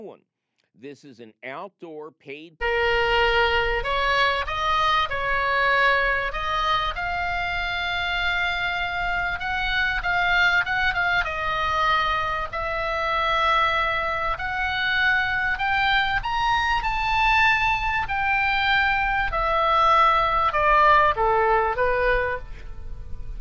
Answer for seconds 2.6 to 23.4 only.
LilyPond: \new Staff \with { instrumentName = "oboe" } { \time 4/4 \tempo 4 = 97 ais'2 cis''4 dis''4 | cis''2 dis''4 f''4~ | f''2. fis''4 | f''4 fis''8 f''8 dis''2 |
e''2. fis''4~ | fis''4 g''4 ais''4 a''4~ | a''4 g''2 e''4~ | e''4 d''4 a'4 b'4 | }